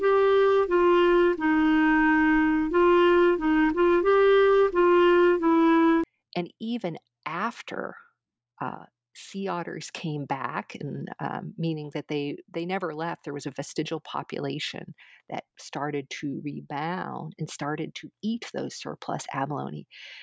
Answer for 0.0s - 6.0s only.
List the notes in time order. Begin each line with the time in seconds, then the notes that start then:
0.00 G4
0.67 F4
1.38 D#4
2.70 F4
3.37 D#4
3.74 F4
4.02 G4
4.72 F4
5.39 E4